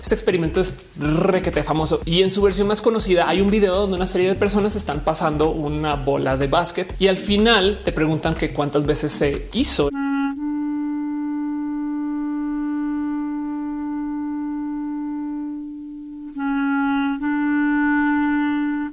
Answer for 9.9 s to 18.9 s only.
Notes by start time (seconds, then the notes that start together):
9.90 C#4
10.33 D4
16.35 C#4
17.19 D4